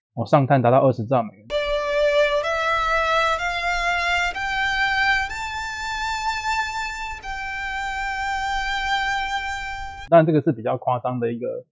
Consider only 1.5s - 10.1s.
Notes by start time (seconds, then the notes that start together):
1.50 D5
2.43 E5
3.38 F5
4.34 G5
5.29 A5
7.22 G5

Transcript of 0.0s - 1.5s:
哦上探达到二十兆美元。